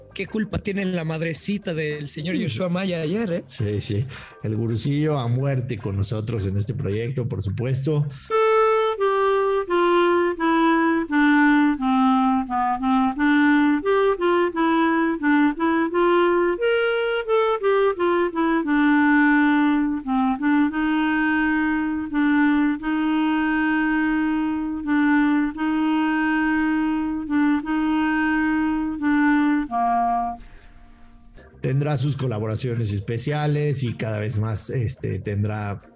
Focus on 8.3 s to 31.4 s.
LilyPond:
\new Staff \with { instrumentName = "clarinet" } { \time 4/4 \tempo 4 = 87 a'4 g'4 f'4 e'4 | d'4 c'4 b8 c'8 d'4 | g'8 f'8 e'4 d'8 e'8 f'4 | ais'4 a'8 g'8 f'8 e'8 d'4~ |
d'4 c'8 d'8 dis'2 | d'4 dis'2. | d'4 dis'2~ dis'8 d'8 | dis'2 d'4 ais4 | }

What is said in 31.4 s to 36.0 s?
tendrá sus colaboraciones especiales y cada vez más este, tendrá